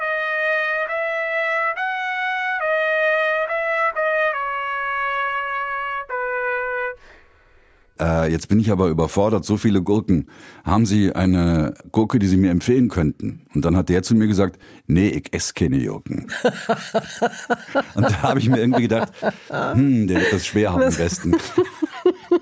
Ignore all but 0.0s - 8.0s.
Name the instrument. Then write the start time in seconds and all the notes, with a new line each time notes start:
trumpet
0.00 D#5
0.88 E5
1.76 F#5
2.60 D#5
3.48 E5
3.95 D#5
4.33 C#5
6.09 B4